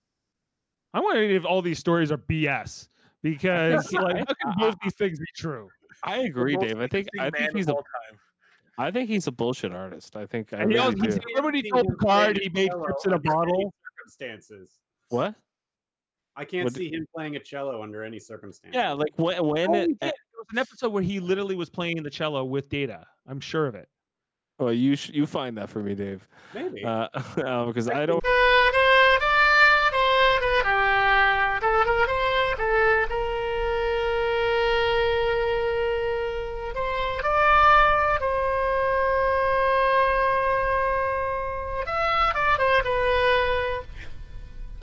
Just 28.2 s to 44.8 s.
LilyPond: \new Staff \with { instrumentName = "oboe" } { \time 4/4 \tempo 4 = 123 b'4 c''4 d''4. c''8~ | c''8 b'8 g'2 a'8 ais'8 | c''4 a'4 ais'2~ | ais'1~ |
ais'4. c''4 d''4.~ | d''8 c''2.~ c''8~ | c''1 | e''4 d''8 c''8 b'2 | }